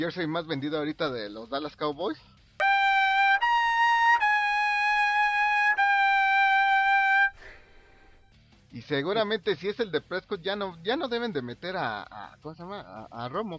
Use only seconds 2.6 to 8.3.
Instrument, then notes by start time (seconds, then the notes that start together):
trumpet
2.60 G5
3.40 A#5
4.20 G#5
5.76 G5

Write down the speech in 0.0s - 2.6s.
jersey más vendido ahorita de los Dallas Cowboys